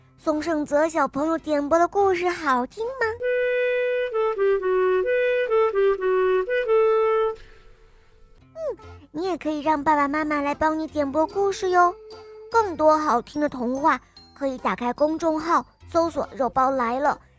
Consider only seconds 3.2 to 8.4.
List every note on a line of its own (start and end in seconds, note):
3.20 4.11 B4
4.11 4.35 A4
4.36 4.59 G4
4.59 5.03 F#4
5.03 5.48 B4
5.48 5.71 A4
5.72 5.95 G4
5.97 6.43 F#4
6.46 6.66 B4
6.66 7.35 A4